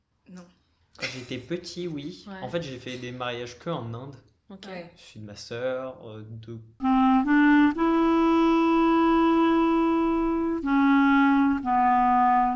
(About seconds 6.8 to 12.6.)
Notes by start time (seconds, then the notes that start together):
6.80 C4
7.24 D4
7.75 E4
10.62 C#4
11.63 B3